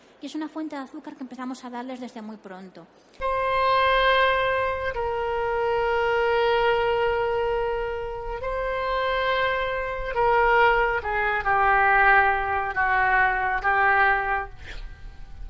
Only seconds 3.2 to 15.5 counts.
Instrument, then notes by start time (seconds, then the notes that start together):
oboe
3.20 C5
4.94 A#4
8.41 C5
10.14 A#4
11.02 G#4
11.44 G4
12.75 F#4
13.62 G4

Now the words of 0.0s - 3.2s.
Y es una fuente de azúcar que empezamos a darles desde muy pronto.